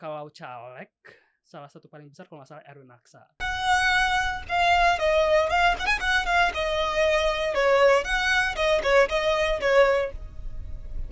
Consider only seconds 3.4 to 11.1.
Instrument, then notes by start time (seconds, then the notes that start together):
violin
3.40 F#5
4.48 F5
4.99 D#5
5.49 F5
5.79 F#5
5.86 G#5
6.00 F#5
6.26 F5
6.54 D#5
7.54 C#5
8.04 F#5
8.55 D#5
8.82 C#5
9.09 D#5
9.60 C#5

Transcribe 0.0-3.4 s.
kalau caleg salah satu paling besar kalau nggak salah Erwin Aksa.